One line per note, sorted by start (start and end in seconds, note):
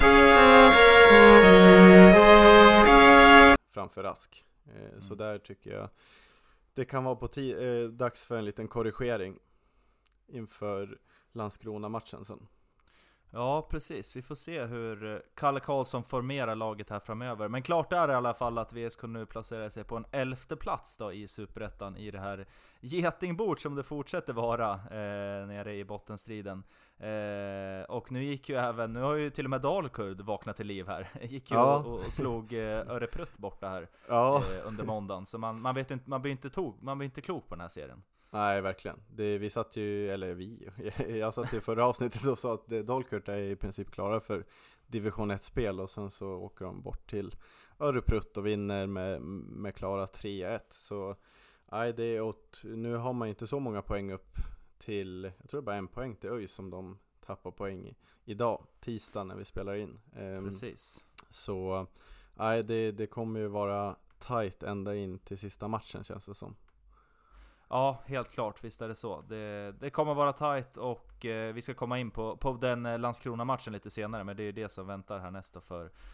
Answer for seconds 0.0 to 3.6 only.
0.00 0.35 C#4
0.00 0.73 G#4
0.00 2.15 C#5
0.00 1.39 F5
0.35 0.71 C4
0.73 1.09 A#3
0.73 2.12 A#4
1.09 1.42 G#3
1.41 2.13 F#3
1.41 2.84 D#5
2.12 2.85 G#3
2.12 3.55 G#4
2.12 2.85 C5
2.84 3.56 C#4
2.84 3.56 C#5
2.84 3.56 F5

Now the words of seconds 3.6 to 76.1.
framför Rask. Eh, Så Mm. där tycker jag det kan vara på eh, dags för en liten korrigering inför Landskrona-matchen sen. Ja, precis. Vi får se hur eh, Kalle Karlsson formerar laget här framöver. Men klart är i alla fall att VSK nu placerar sig på en elfte plats då i Superettan i det här getingbord som det fortsätter vara eh, nere i bottenstriden. Eh, och nu gick ju även, nu har ju till och med Dalkurd vaknat till liv här. Gick ju Ja. och, och slog eh, Öreprutt borta här Ja, eh, under måndagen. Så man, man vet inte, man blir inte, tog, man blir inte klok på den här serien. Nej verkligen. Det, vi satt ju, eller vi, jag satt ju förra avsnittet och sa att Dalkurd är i princip klara för division 1-spel och sen så åker de bort till Öreprutt och vinner med, med klara 3-1. Så nej, det är åt, nu har man ju inte så många poäng upp till, jag tror det är bara en poäng till ÖIS som de tappar poäng i, idag, tisdag när vi spelar in. Ehm, Precis. Så nej, det, det kommer ju vara tight ända in till sista matchen känns det som. Ja, helt klart. Visst är det så. Det, det kommer vara tight och eh, vi ska komma in på, på den eh, Landskrona-matchen lite senare, men det är det som väntar här nästa för